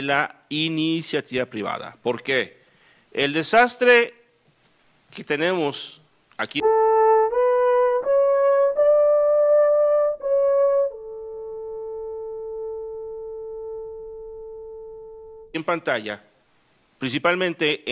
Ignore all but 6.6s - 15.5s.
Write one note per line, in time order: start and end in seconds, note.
6.60 7.31 A4
7.31 8.03 B4
8.03 8.74 C#5
8.76 10.18 D5
10.20 10.90 C#5
10.90 15.54 A4